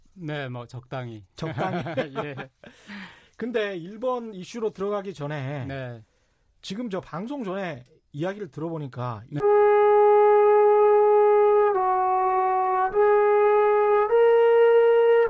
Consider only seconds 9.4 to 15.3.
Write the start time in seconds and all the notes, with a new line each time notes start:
9.40 G#4
11.74 F#4
12.92 G#4
14.09 A#4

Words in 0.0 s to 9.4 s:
네, 뭐 적당히. 적당히. 예. 근데 일본 이슈로 들어가기 전에 네. 지금 저 방송 전에 이야기를 들어보니까 네.